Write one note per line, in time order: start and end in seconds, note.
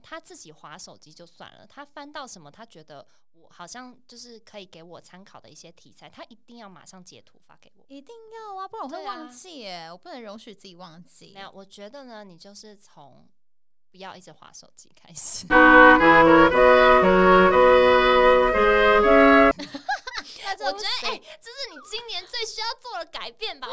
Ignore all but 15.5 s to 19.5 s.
15.50 15.99 B3
15.50 15.99 D#4
15.50 15.99 F#4
15.50 16.24 B4
15.99 16.50 E3
15.99 16.50 E4
15.99 16.24 G#4
16.24 16.50 A#4
16.24 16.49 C#5
16.50 17.01 B3
16.50 18.53 F#4
16.50 17.00 B4
16.50 17.03 D#5
17.01 17.51 F#3
17.01 17.51 A#4
17.01 17.50 C#5
17.50 18.52 B3
17.50 18.52 B4
17.50 19.01 D#5
18.53 19.03 G#3
18.53 19.51 G#4
18.53 19.01 C5
19.01 19.51 C#4
19.01 19.51 C#5
19.01 19.51 E5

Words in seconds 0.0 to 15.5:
他自己划手机就算了，他翻到什么，他觉得我好像就是可以给我参考的一些题材，他一定要马上截图发给我。一定要啊，不然我会忘记耶，我不能容许自己忘记。没有，我觉得呢，你就是从不要一直划手机开始。